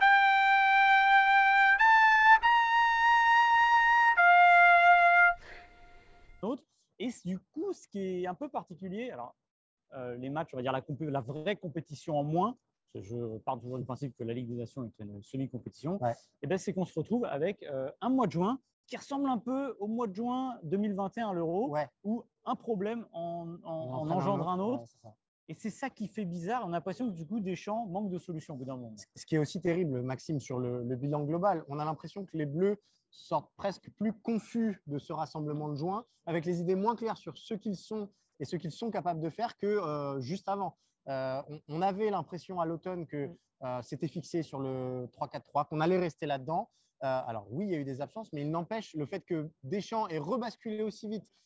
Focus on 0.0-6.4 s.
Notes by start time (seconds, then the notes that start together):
0.00 G5
1.78 A5
2.42 A#5
4.16 F5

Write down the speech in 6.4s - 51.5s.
autre. Et du coup, ce qui est un peu particulier, alors euh, les matchs, on va dire la, vraie compétition en moins, je pars toujours du principe que la Ligue des Nations est une semi-compétition, Ouais. et ben, c'est qu'on se retrouve avec euh, un mois de juin qui ressemble un peu au mois de juin 2021 à l'Euro, Ouais. où un problème en, en- en entraîne engendre un autre. Ouais. Et c'est ça qui fait bizarre. On a l'impression que du coup, Deschamps manque de solution au bout d'un moment. Ce qui est aussi terrible, Maxime, sur le, le bilan global, on a l'impression que les Bleus sortent presque plus confus de ce rassemblement de juin, avec les idées moins claires sur ce qu'ils sont et ce qu'ils sont capables de faire que euh, juste avant. Euh, on, on avait l'impression à l'automne que Mm. euh, c'était fixé sur le 3-4-3, qu'on allait rester là-dedans. Alors oui, il y a eu des absences, mais il n'empêche le fait que Deschamps ait rebasculé aussi vite